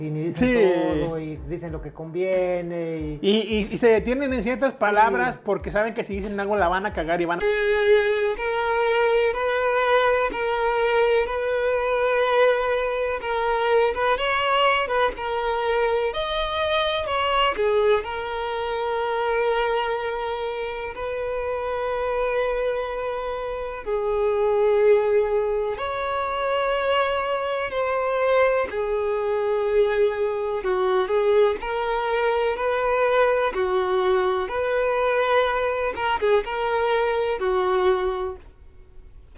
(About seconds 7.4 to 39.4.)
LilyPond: \new Staff \with { instrumentName = "violin" } { \time 4/4 \tempo 4 = 62 gis'4 ais'4 b'4 ais'4 | b'2 ais'8. b'16 cis''8. b'16 | ais'4 dis''4 cis''8 gis'8 ais'4~ | ais'2 b'2~ |
b'4 gis'2 cis''4~ | cis''4 c''4 gis'2 | fis'8 gis'8 ais'4 b'4 fis'4 | b'4. ais'16 gis'16 ais'4 fis'4 | }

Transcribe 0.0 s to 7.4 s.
y ni dicen Sí. todo y dicen lo que conviene. Y, Y, y- y se detienen en ciertas palabras porque saben que si dicen algo la van a cagar y van